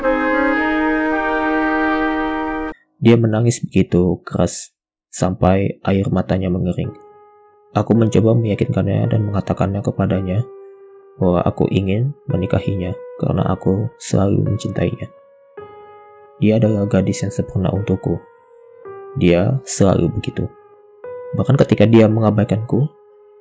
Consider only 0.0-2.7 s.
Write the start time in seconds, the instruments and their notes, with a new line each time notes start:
0.00 bassoon C4, clarinet D#4, oboe G#4, flute C5
0.31 bassoon C#4
0.54 bassoon D#4, flute A#4
1.10 oboe G4